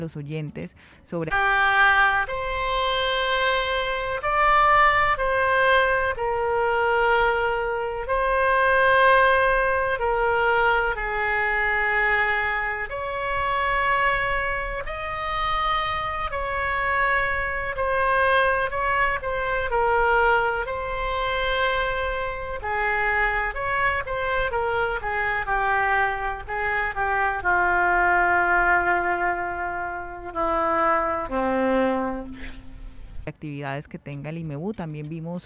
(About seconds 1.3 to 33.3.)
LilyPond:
\new Staff \with { instrumentName = "oboe" } { \time 4/4 \tempo 4 = 62 g'4 c''2 d''4 | c''4 ais'2 c''4~ | c''4 ais'4 gis'2 | cis''2 dis''4. cis''8~ |
cis''4 c''4 cis''8 c''8 ais'4 | c''2 gis'4 cis''8 c''8 | ais'8 gis'8 g'4 gis'8 g'8 f'4~ | f'2 e'4 c'4 | }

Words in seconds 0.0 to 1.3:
los oyentes sobre